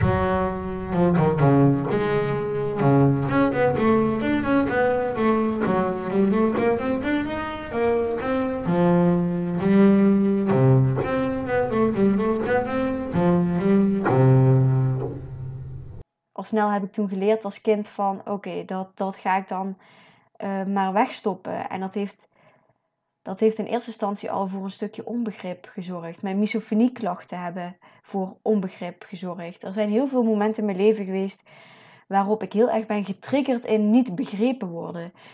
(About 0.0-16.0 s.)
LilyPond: \new Staff \with { instrumentName = "double bass" } { \time 4/4 \tempo 4 = 128 fis2 f8 dis8 cis4 | gis2 cis4 cis'8 b8 | a4 d'8 cis'8 b4 a4 | fis4 g8 a8 ais8 c'8 d'8 dis'8~ |
dis'8 ais4 c'4 f4.~ | f8 g2 c4 c'8~ | c'8 b8 a8 g8 a8 b8 c'4 | f4 g4 c2 | }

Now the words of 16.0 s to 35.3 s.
al snel heb ik toen geleerd als kind van oké, dat, dat ga ik dan uh, maar wegstoppen. En dat heeft, dat heeft in eerste instantie al voor een stukje onbegrip gezorgd. Mijn misofonieklachten hebben voor onbegrip gezorgd. Er zijn heel veel momenten in mijn leven geweest waarop ik heel erg ben getriggerd in niet begrepen worden.